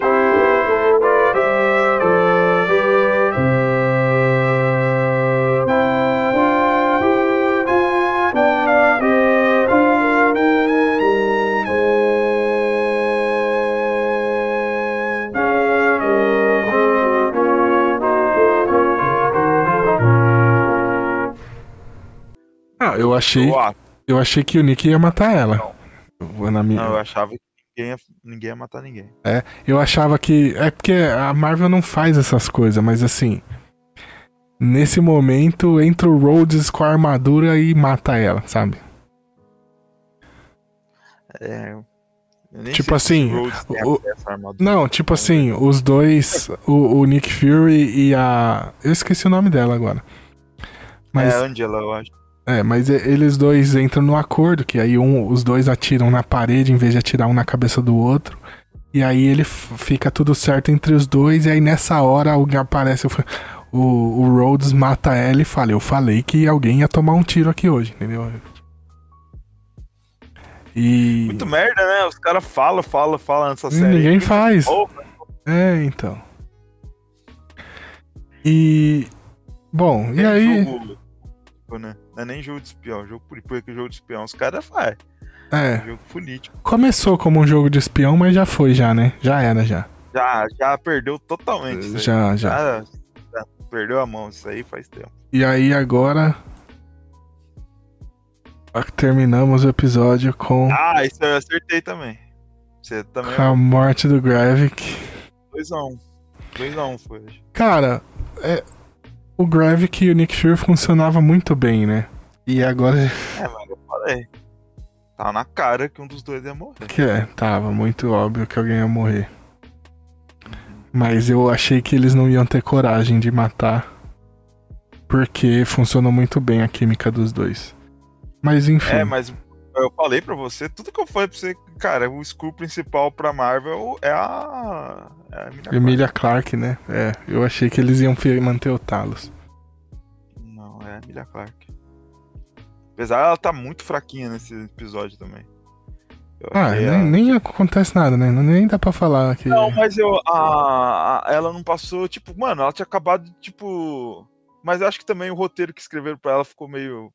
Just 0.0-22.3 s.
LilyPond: <<
  \new Staff \with { instrumentName = "trumpet" } { \time 4/4 \tempo 4 = 90 c''4. d''8 e''4 d''4~ | d''4 e''2.~ | e''8 g''2. gis''8~ | gis''8 g''8 f''8 dis''4 f''4 g''8 |
gis''8 ais''4 gis''2~ gis''8~ | gis''2. f''4 | dis''2 cis''4 c''4 | cis''4 c''4 ais'2 | }
  \new Staff \with { instrumentName = "horn" } { \time 4/4 g'4 a'8 b'8 c''2 | b'4 c''2.~ | c''1~ | c''8 d''4 c''4. ais'4~ |
ais'4. c''2~ c''8~ | c''2. gis'4 | ais'4 gis'8 fis'8 f'4 fis'8 f'8~ | f'8 ais'4 a'8 f'2 | }
  \new Staff \with { instrumentName = "trombone" } { \time 4/4 e'4. f'8 g'4 a'4 | g'1~ | g'8 e'4 f'4 g'4 f'8~ | f'8 d'4 g'4 f'4 dis'8~ |
dis'1~ | dis'2. cis'4~ | cis'4 c'4 cis'4 dis'4 | cis'8 f'8 fis'8 f'16 dis'16 cis'2 | }
  \new Staff \with { instrumentName = "tuba" } { \time 4/4 c'8 b8 a4 g4 f4 | g4 c2.~ | c8 c'4 d'4 e'4 f'8~ | f'8 b4 c'4 d'4 dis'8~ |
dis'8 g4 gis2~ gis8~ | gis2. cis'4 | g4 gis4 ais4. a8 | ais8 cis8 dis8 f8 ais,4 ais4 | }
>>